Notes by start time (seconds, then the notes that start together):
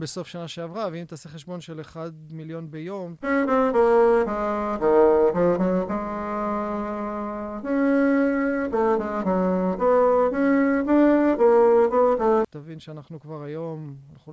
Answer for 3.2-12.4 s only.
3.23 C#4
3.47 C4
3.73 A#3
4.25 G#3
4.79 D#3
5.33 F3
5.58 F#3
5.88 G#3
7.62 C#4
8.71 A3
8.98 G#3
9.24 F#3
9.77 B3
10.30 C#4
10.85 D4
11.37 A#3
11.89 B3
12.18 A3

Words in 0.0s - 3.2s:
בסוף שנה שעברה, ואם תעשה חשבון של 1 מיליון ביום,